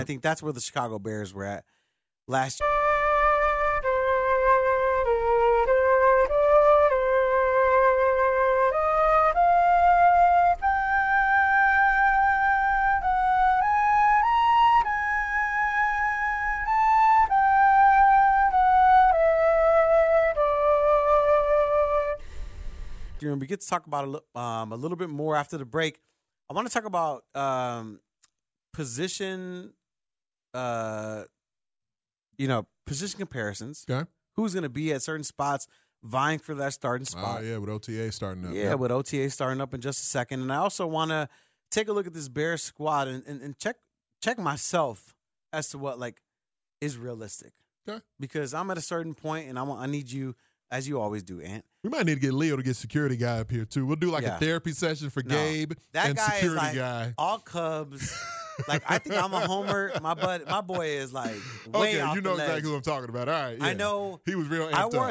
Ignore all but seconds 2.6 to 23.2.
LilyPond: \new Staff \with { instrumentName = "flute" } { \time 4/4 \tempo 4 = 98 d''2 c''2 | ais'4 c''4 d''4 c''4~ | c''2 dis''4 f''4~ | f''4 g''2.~ |
g''4 fis''4 gis''4 ais''4 | gis''2. a''4 | g''2 fis''4 e''4~ | e''4 d''2. | }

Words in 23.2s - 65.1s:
year. And we get to talk about a, um, a little bit more after the break. I want to talk about um, position, uh, you know, position comparisons. Okay. Who's going to be at certain spots vying for that starting spot? Oh, yeah, with OTA starting up. Yeah, yep. with OTA starting up in just a second. And I also want to take a look at this Bears squad and, and, and check check myself as to what like is realistic. Okay. Because I'm at a certain point and I want I need you as you always do, Ant. We might need to get Leo to get security guy up here too. We'll do like yeah. a therapy session for no, Gabe that and guy security is like guy. All Cubs like I think I'm a homer. My bud, my boy is like way okay. you know exactly who I'm talking about. All right, yeah. I know. He was real. I wore up.